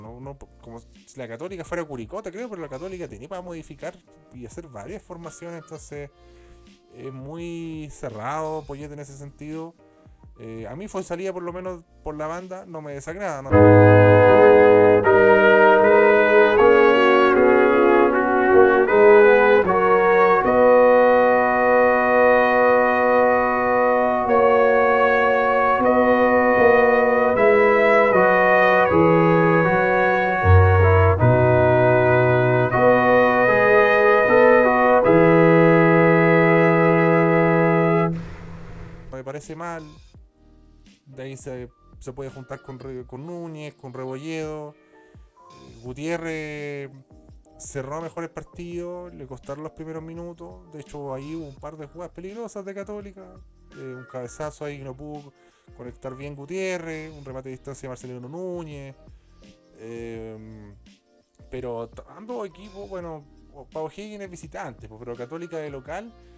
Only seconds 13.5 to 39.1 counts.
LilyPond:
<<
  \new Staff \with { instrumentName = "trumpet" } { \time 4/4 \tempo 4 = 78 gis'2 ais'4 b'4 | cis''4 gis'4 fis'4 b'4 | cis''4 dis''2.~ | dis''2 cis''2 |
dis''2 e''4 dis''4 | cis''2. b'4~ | b'4 dis''2. | e''1 | }
  \new Staff \with { instrumentName = "horn" } { \time 4/4 dis'2 ais'4. gis'8~ | gis'8 fis'4 f'8 fis'4 gis'4 | ais'4 b'2.~ | b'2 cis''2 |
b'1~ | b'2 ais'4 fis'4~ | fis'4 b'2.~ | b'1 | }
  \new Staff \with { instrumentName = "trombone" } { \time 4/4 b2 dis'2 | cis'2. dis'8 b8 | fis'1~ | fis'1~ |
fis'2 e'4 fis'4 | gis'4 fis'4. e'8 dis'4~ | dis'4 fis'4 gis'4 a'8 fis'8 | gis'1 | }
  \new Staff \with { instrumentName = "tuba" } { \time 4/4 gis,4 gis4 g4 gis4 | ais4 b4. ais8 gis4 | fis4 b2.~ | b2 ais2 |
b4 ais4 gis4 fis4 | e4 fis4 fis,4 b,4~ | b,4 b4 gis4 b4 | e1 | }
>>